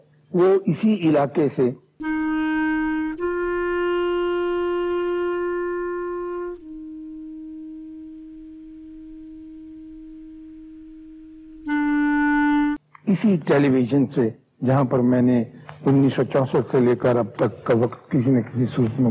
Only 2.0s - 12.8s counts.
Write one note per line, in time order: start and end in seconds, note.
2.00 3.13 D#4
3.18 6.57 F4
6.57 11.65 D#4
11.65 12.77 D4